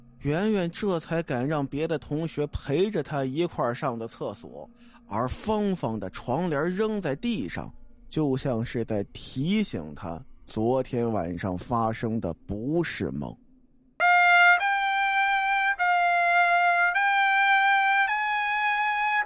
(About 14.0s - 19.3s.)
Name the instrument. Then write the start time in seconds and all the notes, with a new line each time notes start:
trumpet
14.00 F5
14.59 G5
15.78 F5
16.94 G5
18.08 G#5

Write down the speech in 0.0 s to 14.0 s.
圆圆这才敢让别的同学陪着他一块上的厕所，而芳芳的床帘扔在地上，就像是在提醒他昨天晚上发生的不是梦。